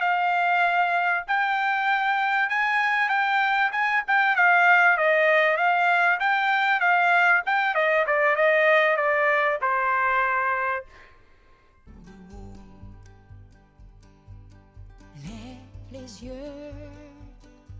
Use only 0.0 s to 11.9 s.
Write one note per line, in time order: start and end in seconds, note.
0.00 1.24 F5
1.27 2.49 G5
2.49 3.09 G#5
3.09 3.71 G5
3.72 4.03 G#5
4.07 4.35 G5
4.35 4.97 F5
4.97 5.57 D#5
5.57 6.19 F5
6.19 6.80 G5
6.80 7.42 F5
7.46 7.74 G5
7.74 8.05 D#5
8.06 8.36 D5
8.36 8.96 D#5
8.96 9.58 D5
9.61 10.85 C5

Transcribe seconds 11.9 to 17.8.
debout. Lève les yeux,